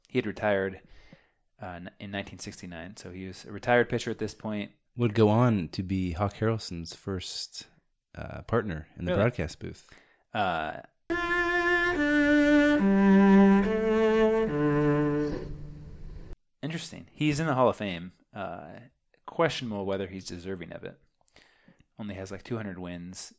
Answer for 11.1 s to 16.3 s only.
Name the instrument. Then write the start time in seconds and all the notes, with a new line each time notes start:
cello
11.10 F4
11.95 D4
12.79 G3
13.64 A3
14.47 D3